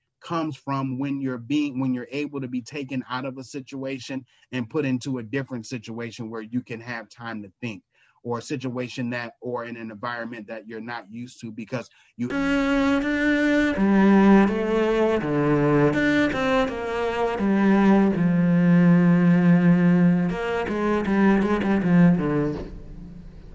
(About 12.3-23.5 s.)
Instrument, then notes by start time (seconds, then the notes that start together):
cello
12.30 C#4
13.02 D4
13.76 G3
14.48 A3
15.21 D3
15.93 D4
16.32 C4
16.68 A#3
17.38 G3
18.16 F3
20.29 A#3
20.68 G#3
21.05 G3
21.42 G#3
21.63 G3
21.83 F3
22.18 D3